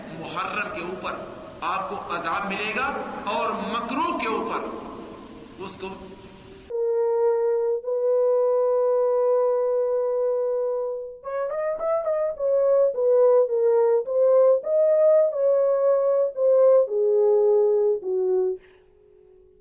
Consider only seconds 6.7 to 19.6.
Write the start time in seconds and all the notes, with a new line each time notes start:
6.70 A#4
7.83 B4
11.23 C#5
11.50 D#5
11.79 E5
12.04 D#5
12.36 C#5
12.94 B4
13.48 A#4
14.05 C5
14.63 D#5
15.32 C#5
16.35 C5
16.87 G#4
18.02 F#4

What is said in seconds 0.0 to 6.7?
محرم کے اوپر آپ کو عذاب ملے گا اور مکروح کے اوپر اس کو